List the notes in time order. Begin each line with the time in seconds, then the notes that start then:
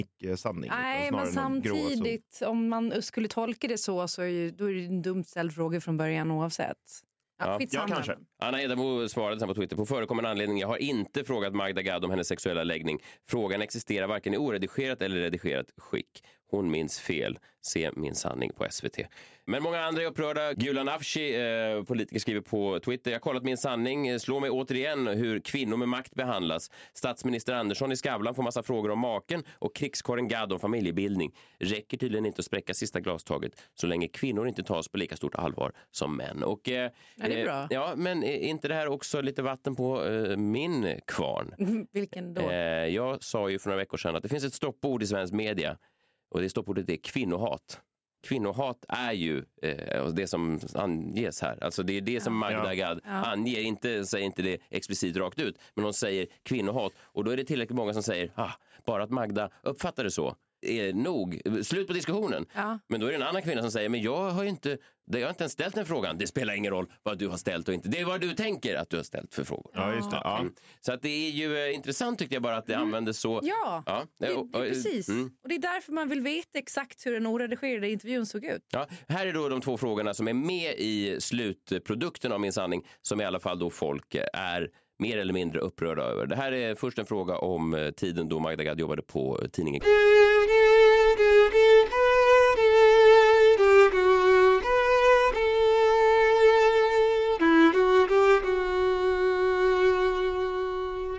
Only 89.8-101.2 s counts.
89.83 G#4
90.47 A4
91.16 G#4
91.52 A4
91.91 B4
92.55 A4
93.57 G4
93.92 F#4
94.63 B4
95.34 A4
97.39 E4
97.73 F#4
98.08 G4
98.43 F#4